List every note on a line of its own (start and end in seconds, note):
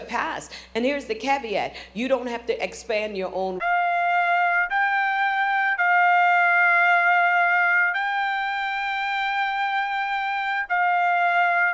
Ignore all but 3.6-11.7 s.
3.60 4.69 F5
4.70 5.77 G5
5.77 7.93 F5
7.93 10.66 G5
10.69 11.74 F5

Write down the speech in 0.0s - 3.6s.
pass. And here's the caveat you don't have to expand your own